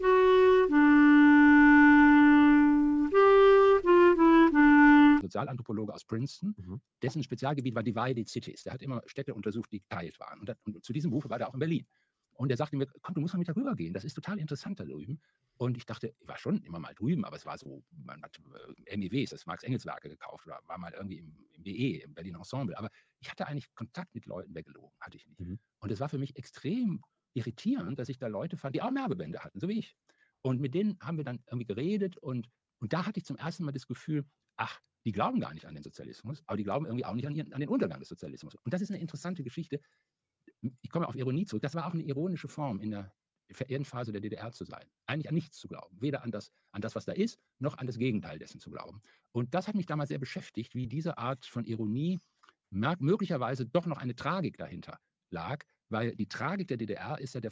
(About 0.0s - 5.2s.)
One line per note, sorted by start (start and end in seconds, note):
0.00 0.68 F#4
0.68 3.09 D4
3.11 3.80 G4
3.83 4.15 F4
4.15 4.49 E4
4.51 5.20 D4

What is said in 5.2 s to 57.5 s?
Sozialanthropologe aus Princeton, Mhm. dessen Spezialgebiet war Divided Cities. Der hat immer Städte untersucht, die geteilt waren. Und, das, und zu diesem Buch war er auch in Berlin. Und er sagte mir, komm, du musst mal mit darüber gehen. Das ist total interessant da drüben. Und ich dachte, ich war schon immer mal drüben, aber es war so, man hat äh, MEWs, das Marx-Engels-Werke gekauft oder war mal irgendwie im, im BE, im Berlin Ensemble. Aber ich hatte eigentlich Kontakt mit Leuten weggelogen, hatte ich nicht. Mhm. Und es war für mich extrem irritierend, dass ich da Leute fand, die auch Werbebände hatten, so wie ich. Und mit denen haben wir dann irgendwie geredet und, und da hatte ich zum ersten Mal das Gefühl, ach, die glauben gar nicht an den Sozialismus, aber die glauben irgendwie auch nicht an, ihren, an den Untergang des Sozialismus. Und das ist eine interessante Geschichte. Ich komme auf Ironie zurück. Das war auch eine ironische Form in der Endphase der DDR zu sein. Eigentlich an nichts zu glauben. Weder an das, an das, was da ist, noch an das Gegenteil dessen zu glauben. Und das hat mich damals sehr beschäftigt, wie diese Art von Ironie möglicherweise doch noch eine Tragik dahinter lag, weil die Tragik der DDR ist ja der